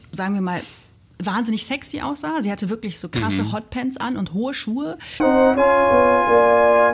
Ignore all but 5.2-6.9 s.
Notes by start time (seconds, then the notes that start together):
5.20 C4 D#4 C5 F#5
5.53 C#4 F4 C#5 G#5
5.90 B3
6.26 A#3 D5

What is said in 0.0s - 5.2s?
sagen wir mal, wahnsinnig sexy aussah. Sie hatte wirklich so krasse mhm. Hotpants an und hohe Schuhe